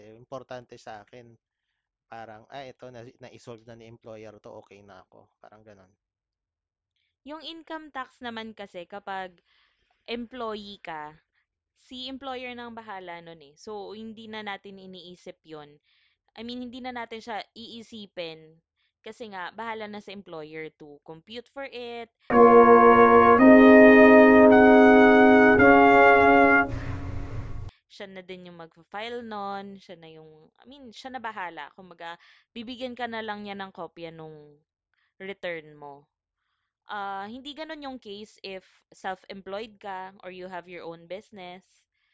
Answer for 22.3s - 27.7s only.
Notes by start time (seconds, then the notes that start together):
22.30 A#3 F4 A#4 C#5
23.37 C4 D#4 G#4 D#5
24.50 F#5
25.57 C#4 F5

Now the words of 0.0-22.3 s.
Eh. Importante sa akin, parang, ah, ito, na, na-solve na ni employer to, okay na ako. Parang ganon. Yung income tax naman kasi kapag employee ka, si employer nang bahala nun eh. So, hindi na natin iniisip yon I mean, hindi na natin siya iisipin kasi nga, bahala na sa employer to compute for it.